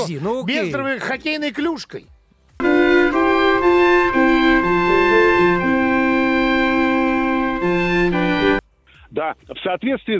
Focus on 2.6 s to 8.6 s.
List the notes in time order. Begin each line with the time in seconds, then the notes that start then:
2.60 D4 F4 B4 F5
3.11 E4 G4 C5 G5
3.61 F4 A5
4.12 C4 E4 G5
4.62 F3 F4 A5
4.88 G3
5.09 A3
5.37 F3
5.59 C4 E4 G5
7.61 F3 F4 A5
8.11 D4 B4 G5
8.39 G3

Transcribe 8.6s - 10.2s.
Да, в соответствии